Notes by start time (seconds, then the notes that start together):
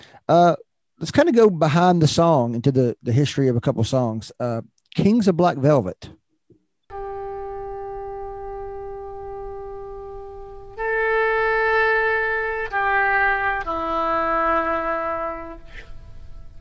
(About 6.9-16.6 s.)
6.90 G4
10.77 A4
12.70 G4
13.64 E4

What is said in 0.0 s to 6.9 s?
Uh, let's kind of go behind the song into the, the history of a couple songs. Uh, Kings of Black Velvet.